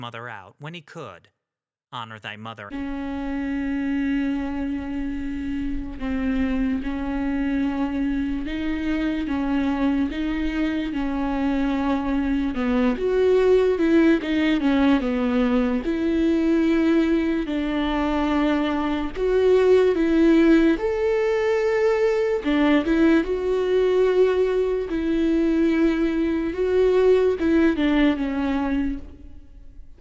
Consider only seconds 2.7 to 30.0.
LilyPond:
\new Staff \with { instrumentName = "viola" } { \time 4/4 \tempo 4 = 73 cis'1 | c'4 cis'2 dis'4 | cis'4 dis'4 cis'2 | b8 fis'4 e'8 dis'8 cis'8 b4 |
e'2 d'2 | fis'4 e'4 a'2 | d'8 e'8 fis'2 e'4~ | e'4 fis'4 e'8 d'8 cis'4 | }